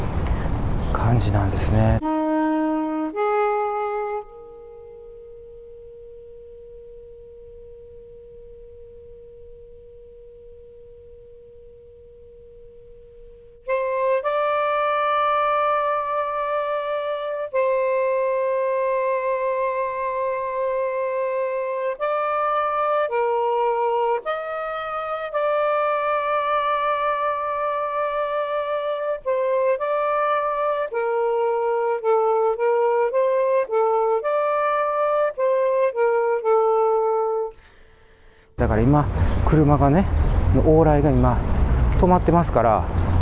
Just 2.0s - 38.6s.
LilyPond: \new Staff \with { instrumentName = "saxophone" } { \time 4/4 \tempo 4 = 54 dis'4 gis'4 ais'2~ | ais'1~ | ais'2~ ais'8 c''8 d''4~ | d''2 c''2~ |
c''2 d''4 ais'4 | dis''4 d''2.~ | d''8 c''8 d''4 ais'4 a'8 ais'8 | c''8 a'8 d''4 c''8 ais'8 a'4 | }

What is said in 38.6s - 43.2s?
だから今車がね往来が今止まってますから